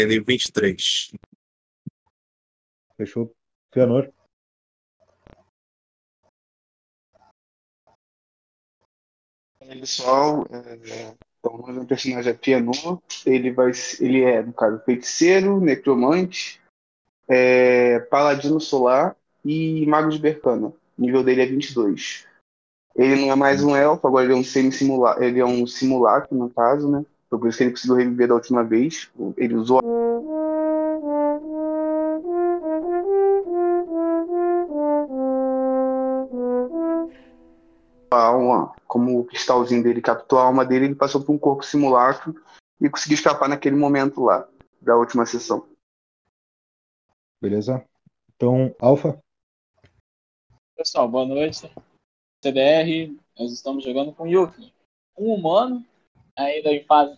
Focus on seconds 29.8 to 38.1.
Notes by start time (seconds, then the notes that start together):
29.80 A#3
30.20 D#4
31.00 D4
31.41 D#4
32.23 F4
32.61 D#4
32.82 F4
33.03 G4
33.45 F4
33.86 E4
34.26 F4
34.68 D4
35.07 C4
36.30 B3
36.70 E4